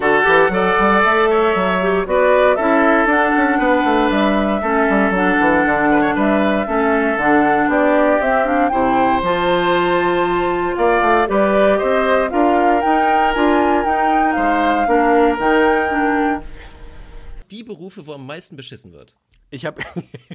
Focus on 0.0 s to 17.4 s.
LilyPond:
<<
  \new Staff \with { instrumentName = "flute" } { \time 4/4 \tempo 4 = 117 fis''2 e''2 | d''4 e''4 fis''2 | e''2 fis''2 | e''2 fis''4 d''4 |
e''8 f''8 g''4 a''2~ | a''4 f''4 d''4 dis''4 | f''4 g''4 gis''4 g''4 | f''2 g''2 | }
  \new Staff \with { instrumentName = "oboe" } { \time 4/4 a'4 d''4. cis''4. | b'4 a'2 b'4~ | b'4 a'2~ a'8 b'16 cis''16 | b'4 a'2 g'4~ |
g'4 c''2.~ | c''4 d''4 b'4 c''4 | ais'1 | c''4 ais'2. | }
  \new Staff \with { instrumentName = "clarinet" } { \time 4/4 fis'8 g'8 a'2~ a'8 g'8 | fis'4 e'4 d'2~ | d'4 cis'4 d'2~ | d'4 cis'4 d'2 |
c'8 d'8 e'4 f'2~ | f'2 g'2 | f'4 dis'4 f'4 dis'4~ | dis'4 d'4 dis'4 d'4 | }
  \new Staff \with { instrumentName = "bassoon" } { \time 4/4 d8 e8 fis8 g8 a4 fis4 | b4 cis'4 d'8 cis'8 b8 a8 | g4 a8 g8 fis8 e8 d4 | g4 a4 d4 b4 |
c'4 c4 f2~ | f4 ais8 a8 g4 c'4 | d'4 dis'4 d'4 dis'4 | gis4 ais4 dis2 | }
>>